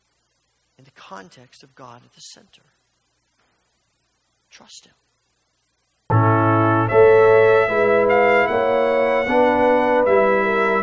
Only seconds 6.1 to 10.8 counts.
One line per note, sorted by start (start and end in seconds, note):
6.10 6.89 A2
6.10 6.90 C#4
6.10 6.87 E4
6.10 6.88 A4
6.87 7.68 A3
6.87 7.69 A4
6.87 7.66 C#5
6.87 8.06 E5
7.68 8.47 G#3
7.68 9.26 E4
7.68 8.47 B4
8.09 8.47 F5
8.47 9.27 A#3
8.47 9.27 C#5
8.47 10.04 F#5
9.27 10.06 B3
9.27 10.07 D4
9.27 10.44 B4
10.05 10.83 G3
10.05 10.83 E4
10.05 10.83 E5
10.44 10.83 A#4